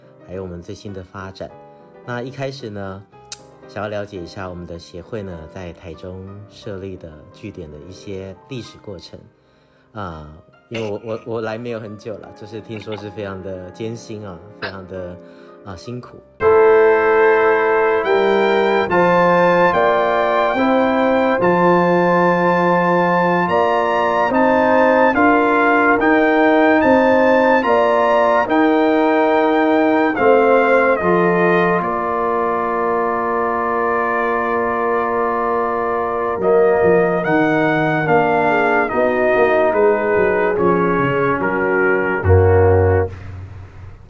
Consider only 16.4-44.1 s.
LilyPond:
<<
  \new Staff \with { instrumentName = "trumpet" } { \time 4/4 \tempo 4 = 72 c''2 g''4 a''4 | g''2 a''2~ | a''8 ais''4 a''4 f''4 g''8~ | g''8 a''4 ais''4 g''4.~ |
g''8 f''4 dis''4 d''4.~ | d''1 | dis''4 fis''4 f''4 dis''4 | b'4 cis''4 ais'4 fis'4 | }
  \new Staff \with { instrumentName = "horn" } { \time 4/4 a'2 ais'4 c''4 | d''4 c''2.~ | c''8 d''4 c''4 ais'4.~ | ais'8 c''4 d''4 ais'4.~ |
ais'8 c''4 a'4 ais'4.~ | ais'1~ | ais'2~ ais'8 gis'8 fis'4 | gis'2 fis'4 cis'4 | }
  \new Staff \with { instrumentName = "trombone" } { \time 4/4 e'2. f'4~ | f'4 e'4 f'2~ | f'4. dis'4 f'4 dis'8~ | dis'4. f'4 dis'4.~ |
dis'8 c'4 f'2~ f'8~ | f'1 | ais4 dis'4 d'4 dis'4~ | dis'4 cis'2 ais4 | }
  \new Staff \with { instrumentName = "tuba" } { \time 4/4 a2 g4 f4 | ais4 c'4 f2~ | f8 ais4 c'4 d'4 dis'8~ | dis'8 c'4 ais4 dis'4.~ |
dis'8 a4 f4 ais4.~ | ais1 | fis8 f8 dis4 ais4 b8 ais8 | gis8 fis8 f8 cis8 fis4 fis,4 | }
>>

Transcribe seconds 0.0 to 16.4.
还有我们最新的发展。那一开始呢，想要了解一下我们的协会呢，在台中设立的据点的一些历史过程啊，因为我我我来没有很久了，就是听说是非常的艰辛啊，非常的啊辛苦。